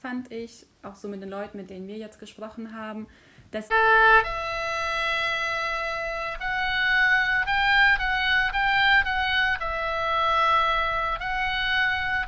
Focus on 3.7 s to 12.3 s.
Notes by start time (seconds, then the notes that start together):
3.70 A4
4.23 E5
6.40 F#5
7.46 G5
7.98 F#5
8.52 G5
9.04 F#5
9.60 E5
11.19 F#5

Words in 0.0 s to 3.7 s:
fand ich, auch so mit den Leuten, mit denen wir jetzt gesprochen haben, dass